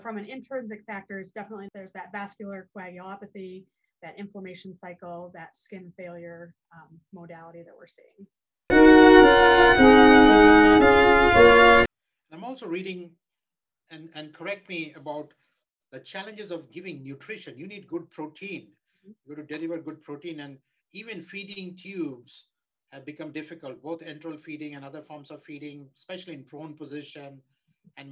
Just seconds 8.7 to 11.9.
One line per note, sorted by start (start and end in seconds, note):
8.70 9.20 D#4
8.70 9.23 F#4
8.70 9.76 A#4
8.70 10.81 F#5
9.20 9.73 C#4
9.20 9.75 F4
9.75 10.28 C4
9.75 10.80 D#4
9.75 11.31 G#4
10.28 10.79 G#3
10.79 11.31 C#4
10.79 11.86 F4
10.79 11.86 F5
11.31 11.86 A#3
11.31 11.84 C#5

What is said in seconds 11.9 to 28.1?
I'm also reading, and, and correct me about the challenges of giving nutrition. You need good protein. Mm-hmm. You got to deliver good protein and even feeding tubes have become difficult, both enteral feeding and other forms of feeding, especially in prone position, and